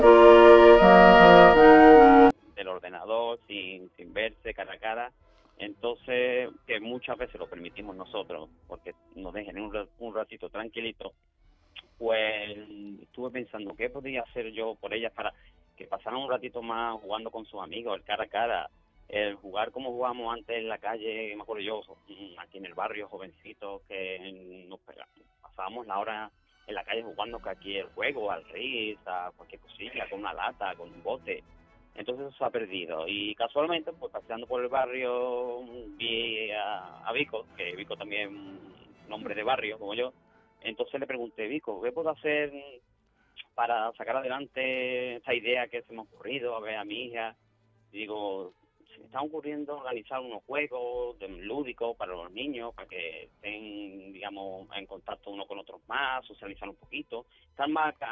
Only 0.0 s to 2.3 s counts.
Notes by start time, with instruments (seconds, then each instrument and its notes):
0.00 bassoon A#3, clarinet F4, oboe A#4, flute D5
0.76 bassoon F#3, clarinet A#3, flute D#5
1.19 bassoon F3
1.53 bassoon D#3, clarinet D#4, flute F#5
1.95 clarinet C#4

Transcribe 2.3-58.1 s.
del ordenador, sin, sin verse cara a cara. Entonces, que muchas veces lo permitimos nosotros, porque nos dejen un, un ratito tranquilito pues estuve pensando qué podría hacer yo por ellas para que pasaran un ratito más jugando con sus amigos, el cara a cara, el jugar como jugábamos antes en la calle, me acuerdo yo, mm, aquí en el barrio, jovencitos, que nos pasábamos la hora en la calle jugando que aquí el juego, al ris, a cualquier cosilla, con una lata, con un bote. Entonces eso se ha perdido. Y casualmente, pues paseando por el barrio, vi a, Vico, que Vico también es nombre de barrio como yo, entonces le pregunté, Vico, ¿qué puedo hacer para sacar adelante esta idea que se me ha ocurrido, a ver a mi hija? Digo, se me está ocurriendo organizar unos juegos lúdicos para los niños, para que estén, digamos, en contacto uno con otros más, socializar un poquito, estar más